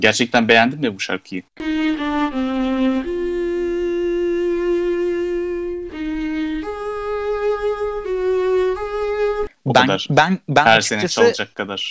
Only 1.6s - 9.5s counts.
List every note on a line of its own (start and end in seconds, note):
1.60 1.96 D#4
1.97 2.31 D4
2.31 3.03 C4
3.04 5.90 F4
5.92 6.62 D#4
6.62 8.05 G#4
8.05 8.75 F#4
8.75 9.47 G#4